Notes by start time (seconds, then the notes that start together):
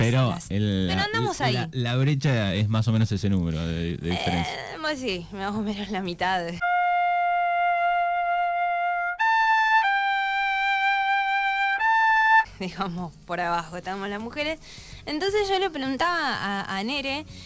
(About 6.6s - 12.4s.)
6.60 F5
9.18 A5
9.83 G5
11.78 A5